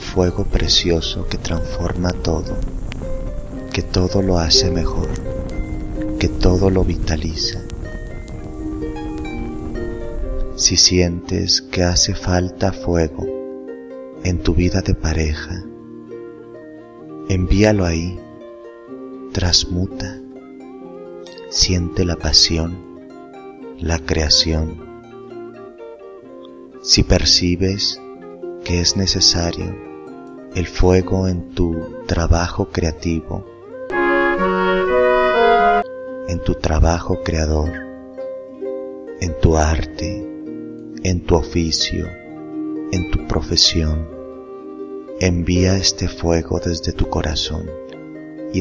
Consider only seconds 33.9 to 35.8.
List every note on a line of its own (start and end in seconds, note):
33.90 34.37 C#3
33.90 34.39 F4
33.90 34.37 G#4
33.90 34.87 C#5
34.37 34.85 F#3
34.37 35.35 F#4
34.37 34.85 A#4
34.86 35.32 B3
34.86 35.82 B4
34.86 35.35 D#5
35.32 35.56 A#3
35.32 35.82 G#4
35.32 35.82 F5
35.58 35.82 G#3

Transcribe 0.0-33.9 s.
fuego precioso que transforma todo, que todo lo hace mejor, que todo lo vitaliza. Si sientes que hace falta fuego en tu vida de pareja, envíalo ahí transmuta, siente la pasión, la creación. Si percibes que es necesario el fuego en tu trabajo creativo,